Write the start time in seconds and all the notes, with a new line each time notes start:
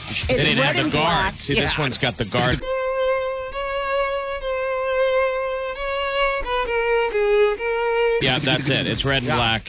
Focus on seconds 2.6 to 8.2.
2.62 C5
3.52 C#5
4.40 C5
5.75 C#5
6.44 B4
6.65 A#4
7.12 G#4
7.57 A#4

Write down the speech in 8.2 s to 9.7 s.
Yeah, that's it. It's red and Yeah. black.